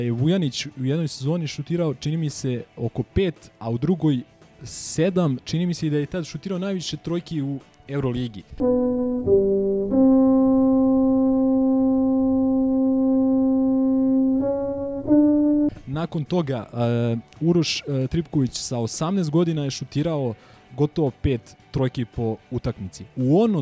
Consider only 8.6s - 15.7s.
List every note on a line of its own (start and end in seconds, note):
8.60 9.25 B3
9.25 9.90 G3
9.90 14.39 C4
14.39 15.04 C#4
15.06 15.69 D4